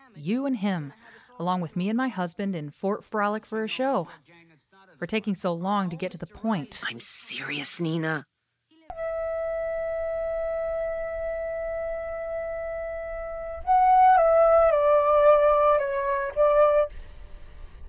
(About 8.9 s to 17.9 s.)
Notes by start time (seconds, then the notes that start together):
8.90 E5
13.64 F#5
14.17 E5
14.71 D5
15.78 C#5
16.35 D5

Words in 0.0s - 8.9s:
You and him, along with me and my husband in Fort Frolic for a show. For taking so long to get to the point. I'm serious, Nina.